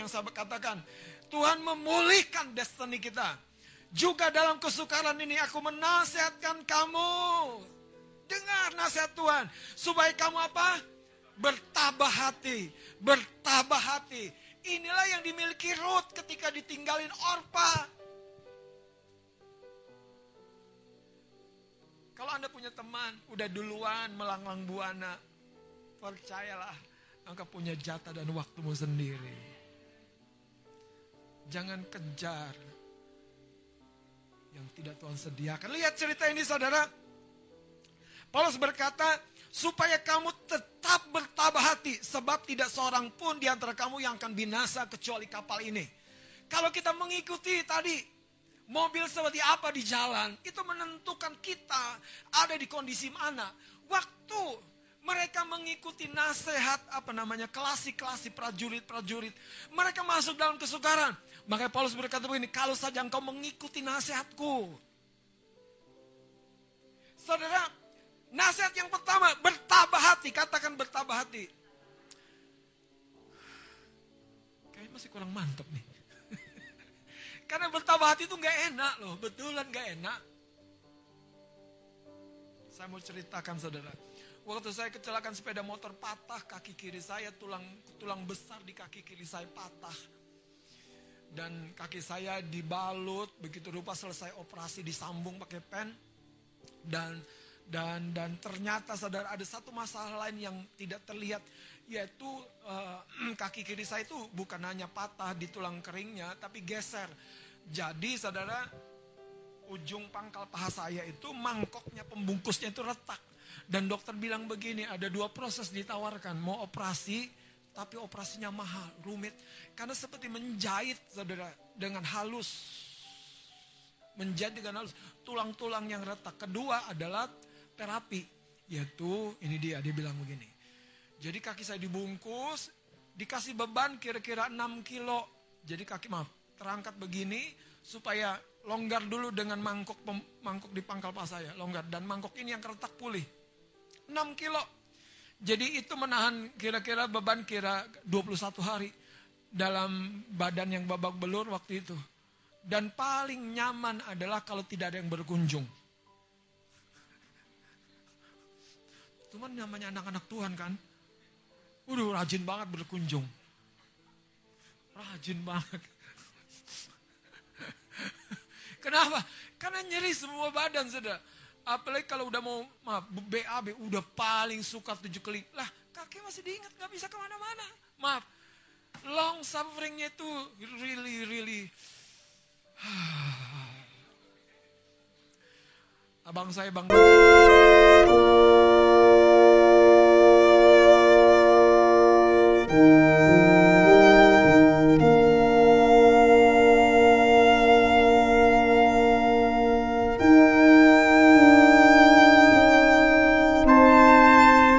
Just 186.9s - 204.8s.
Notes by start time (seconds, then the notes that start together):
186.90 A3 F4 C5 F5
187.48 D#5
188.06 A#3 A#4 D5
192.68 D#3 D#4 G5
193.27 F3
193.82 G3
194.44 D#3
194.99 A#3 D4 F5
200.18 D#4 G5
201.34 D4
202.51 C#4
203.64 C4 C5 A5